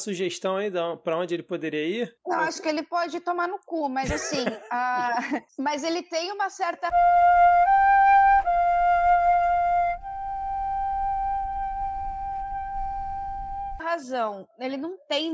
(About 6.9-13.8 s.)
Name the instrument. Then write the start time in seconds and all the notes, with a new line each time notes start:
flute
6.90 F5
7.65 G5
8.44 F5
9.96 G5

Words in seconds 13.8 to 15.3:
razão. Ele não tem